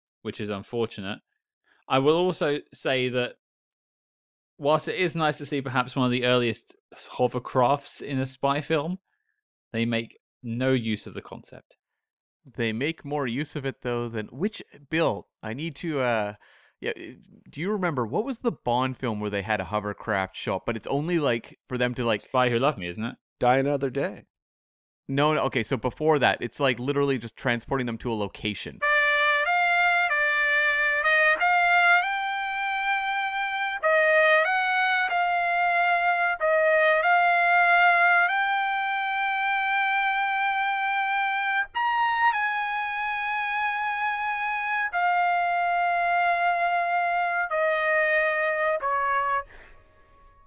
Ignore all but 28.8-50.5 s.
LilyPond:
\new Staff \with { instrumentName = "trumpet" } { \time 4/4 \tempo 4 = 93 d''4 f''4 d''4. dis''8 | f''4 g''2~ g''8. dis''16~ | dis''8. fis''4 f''2 dis''16~ | dis''8. f''2 g''4~ g''16~ |
g''1 | ais''4 gis''2.~ | gis''4 f''2.~ | f''4 dis''2 cis''4 | }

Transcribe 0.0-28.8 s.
which is unfortunate. I will also say that whilst it is nice to see perhaps one of the earliest hovercrafts in a spy film, they make no use of the concept. They make more use of it though than which Bill, I need to uh yeah, uh, do you remember what was the Bond film where they had a hovercraft show up, but it's only like for them to like Spy Who Loved Me, isn't it? Die another day. no, no okay, so before that, it's like literally just transporting them to a location.